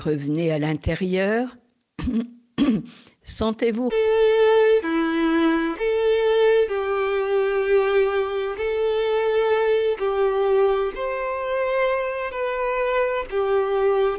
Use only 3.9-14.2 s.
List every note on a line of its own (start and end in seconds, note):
3.90 4.82 A4
4.82 5.76 E4
5.78 6.68 A4
6.68 8.55 G4
8.57 9.97 A4
9.99 10.92 G4
10.94 12.31 C5
12.31 13.25 B4
13.30 14.19 G4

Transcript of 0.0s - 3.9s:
revenez à l'intérieur. Sentez-vous